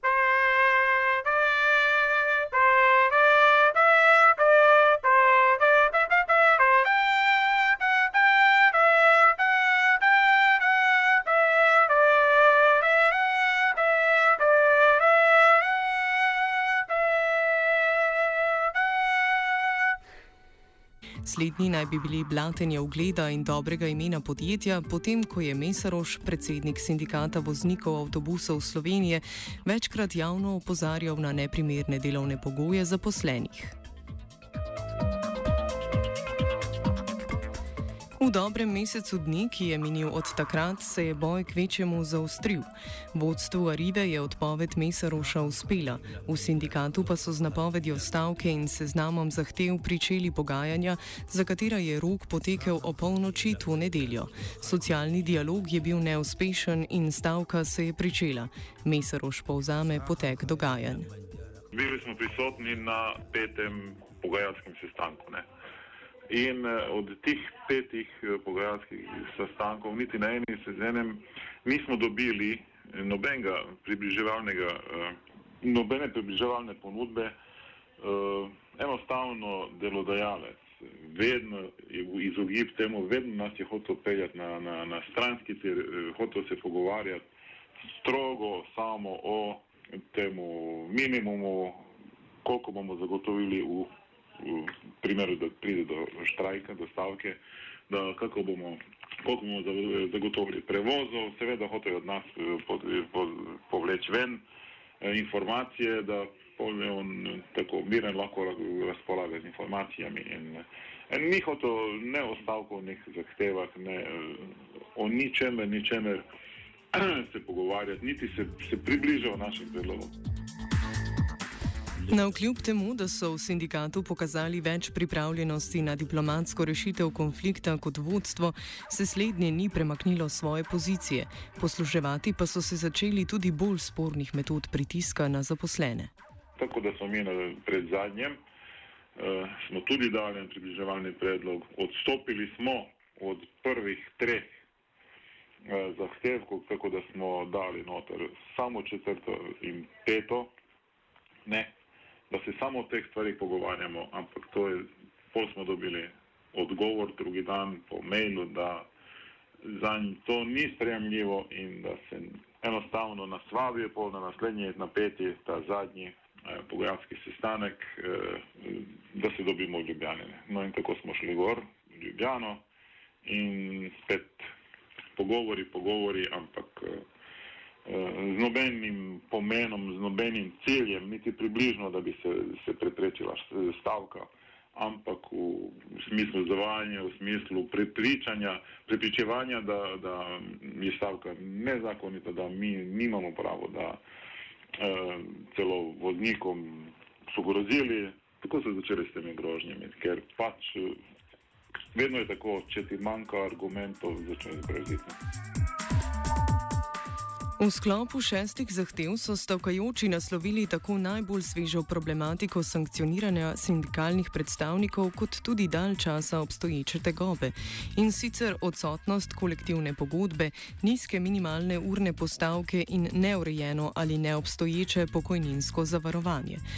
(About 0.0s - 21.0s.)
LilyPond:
\new Staff \with { instrumentName = "trumpet" } { \time 4/4 \tempo 4 = 96 c''2 d''2 | c''4 d''4 e''4 d''4 | c''4 d''8 e''16 f''16 e''8 c''8 g''4~ | g''8 fis''8 g''4 e''4 fis''4 |
g''4 fis''4 e''4 d''4~ | d''8 e''8 fis''4 e''4 d''4 | e''4 fis''2 e''4~ | e''2 fis''2 | }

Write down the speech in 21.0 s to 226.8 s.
Slednji naj bi bili blatenje ugleda in dobrega imena podjetja, potem ko je Mesaroš, predsednik sindikata voznikov avtobusov Slovenije, večkrat javno opozarjal na neprimerne delovne pogoje zaposlenih. V dobrem mesecu dni, ki je minil od takrat, se je boj k večjemu zaostril. Vodstvu Arive je odpoved Mesaroša uspela, v sindikatu pa so z napovedjo stavke in seznamom zahtev pričeli pogajanja, za katera je rok potekel o polnoči to nedeljo. Socialni dialog je bil neuspešen in stavka se je pričela. Mesaroš povzame potek dogajanj. Bili smo prisotni na petem pogajalskem sestanku. Ne? In eh, od teh petih eh, pogajalskih sestankov, niti na eni se z enem, nismo dobili nobenega približevalnega, eh, nobene približevalne ponudbe, enostavno delodajalec. Vedno je v izogib temu, vedno nas je hotel peljati na, na, na stranski, hotel se pogovarjati strogo samo o temu minimumu, koliko bomo zagotovili v v primeru, da pride do štrajka, do stavke, da kako bomo, koliko bomo zagotovili prevozov, seveda hočejo od nas eh, povleč ven eh, informacije, da je on tako miren lahko razpolaga z informacijami. In, in ni hotel ne o stavkovnih zahtevah, ne eh, o ničemer, ničemer se pogovarjati, niti se, se približal našim predlogom. Na vkljub temu, da so v sindikatu pokazali več pripravljenosti na diplomatsko rešitev konflikta kot vodstvo, se slednje ni premaknilo svoje pozicije. Posluževati pa so se začeli tudi bolj spornih metod pritiska na zaposlene. Tako da smo mi pred zadnjem, uh, smo tudi dali en približevalni predlog, odstopili smo od prvih treh uh, zahtevkov, tako da smo dali noter samo četrto in peto. Ne, da se samo o teh stvarih pogovarjamo, ampak to je, pol smo dobili odgovor drugi dan po mailu, da za njih to ni sprejemljivo in da se enostavno nasvabijo pol na naslednji napeti, ta zadnji eh, pogajalski sestanek, eh, da se dobimo v Ljubljani. No in tako smo šli gor v Ljubljano in spet pogovori, pogovori, ampak eh, z nobenim pomenom, z nobenim ciljem, niti približno, da bi se, se preprečila stavka, ampak v, smislu zavajanja, v smislu prepričanja, prepričevanja, da, da je stavka nezakonita, da mi nimamo pravo, da eh, celo voznikom so grozili. Tako so začeli s temi grožnjami, ker pač vedno je tako, če ti manjka argumentov, začneš groziti. V sklopu šestih zahtev so stavkajoči naslovili tako najbolj svežo problematiko sankcioniranja sindikalnih predstavnikov, kot tudi dalj časa obstoječe tegobe in sicer odsotnost kolektivne pogodbe, nizke minimalne urne postavke in neurejeno ali neobstoječe pokojninsko zavarovanje.